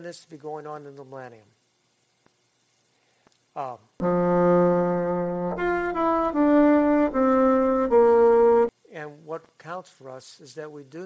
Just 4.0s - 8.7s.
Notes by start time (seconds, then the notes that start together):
4.00 F3
5.56 F4
5.94 E4
6.33 D4
7.12 C4
7.89 A#3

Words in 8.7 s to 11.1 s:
and what counts for us is that we do